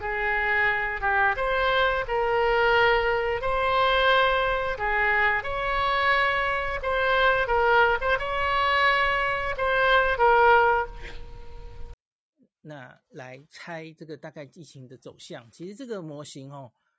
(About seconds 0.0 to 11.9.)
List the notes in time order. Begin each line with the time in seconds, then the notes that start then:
0.00 G#4
1.01 G4
1.36 C5
2.07 A#4
3.41 C5
4.78 G#4
5.43 C#5
6.82 C5
7.47 A#4
8.01 C5
8.18 C#5
9.57 C5
10.18 A#4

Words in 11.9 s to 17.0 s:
那来猜这个大概疫情的走向，其实这个模型哦，